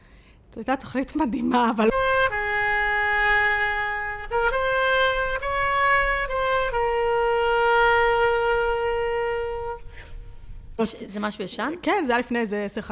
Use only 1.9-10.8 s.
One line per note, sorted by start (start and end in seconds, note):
1.90 2.30 C5
2.30 4.27 G#4
4.31 4.51 A#4
4.51 5.39 C5
5.41 6.28 C#5
6.28 6.72 C5
6.72 9.78 A#4